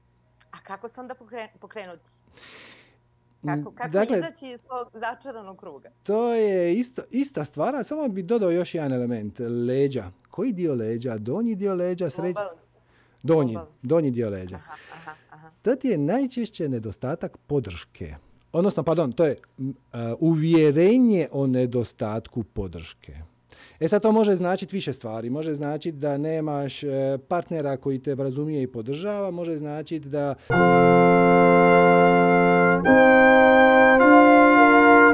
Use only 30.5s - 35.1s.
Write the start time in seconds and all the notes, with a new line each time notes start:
30.50 F3 F5
30.56 C4 A4
32.84 C4 D#4 C5 G5
33.98 D4 F4 F5
34.57 A#4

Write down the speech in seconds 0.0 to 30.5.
A kako onda pokre- pokrenuti? Kako, kako Dakle, izaći iz tog začaranog kruga? To je isto, ista stvar, samo bi dodao još jedan element. Leđa. Koji dio leđa? Donji dio leđa? Global. Donji, global. donji dio leđa. Aha, aha, aha. To ti je najčešće nedostatak podrške. Odnosno, pardon, to je a, uvjerenje o nedostatku podrške. E sad to može značiti više stvari. Može značiti da nemaš e, partnera koji te razumije i podržava, može značiti da